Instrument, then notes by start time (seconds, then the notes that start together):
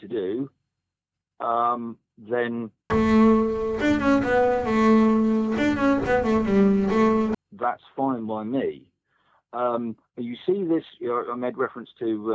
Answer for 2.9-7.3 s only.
double bass
2.90 A3
3.80 D4
4.00 C#4
4.23 B3
4.65 A3
5.57 D4
5.77 C#4
6.06 B3
6.24 A3
6.45 G3
6.90 A3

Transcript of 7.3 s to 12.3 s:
that's fine by me. Um, you see this, you know, I made reference to